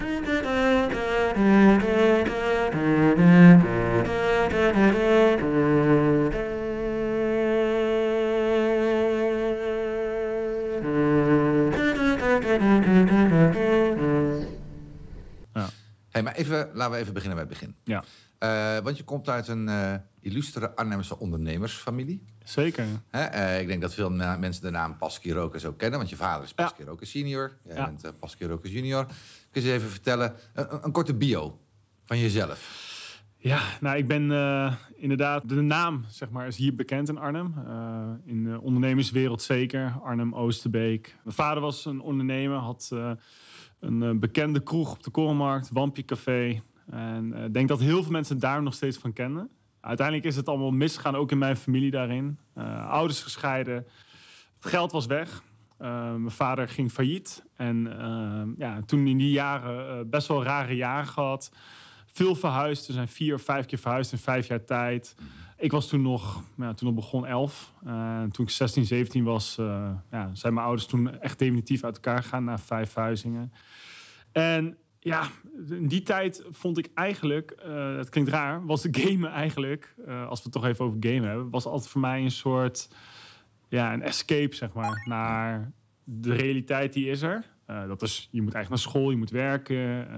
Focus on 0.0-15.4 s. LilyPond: \new Staff \with { instrumentName = "cello" } { \time 4/4 \tempo 4 = 133 dis'8 d'8 c'4 ais4 g4 | a4 ais4 dis4 f4 | ais,4 ais4 a8 g8 a4 | d2 a2~ |
a1~ | a1 | d2 d'8 cis'8 b8 a8 | g8 fis8 g8 e8 a4 d4 | }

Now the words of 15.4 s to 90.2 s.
Ja. Hey, maar even, laten we even beginnen bij het begin. Ja. Uh, want je komt uit een uh, illustere Arnhemse ondernemersfamilie. Zeker. Uh, ik denk dat veel mensen de naam Paski Rokers ook kennen. Want je vader is Paski ja. Rokers senior. Jij ja. bent Rokers junior. Kun je even vertellen, een, een, korte bio van jezelf? Ja, nou ik ben inderdaad, de naam zeg maar is hier bekend in Arnhem. in de ondernemerswereld zeker, Arnhem Oosterbeek. Mijn vader was een ondernemer, had een bekende kroeg op de Korenmarkt, Wampie Café. En ik uh, denk dat heel veel mensen daar nog steeds van kennen. Uiteindelijk is het allemaal misgegaan, ook in mijn familie daarin. Uh, ouders gescheiden. Het geld was weg. Mijn vader ging failliet. En ja, toen in die jaren best wel rare jaren gehad. Veel verhuisd. We zijn vier of vijf keer verhuisd in vijf jaar tijd. Ik was toen nog, ja, toen nog begon elf. toen ik 16, 17 was, ja, zijn mijn ouders toen echt definitief uit elkaar gegaan na vijf verhuizingen. En ja, in die tijd vond ik eigenlijk, uh, het klinkt raar, was de gamen eigenlijk, uh, als we het toch even over gamen hebben, was altijd voor mij een soort, ja, een escape, zeg maar, naar de realiteit die is er. Uh, dat is, je moet eigenlijk naar school, je moet werken,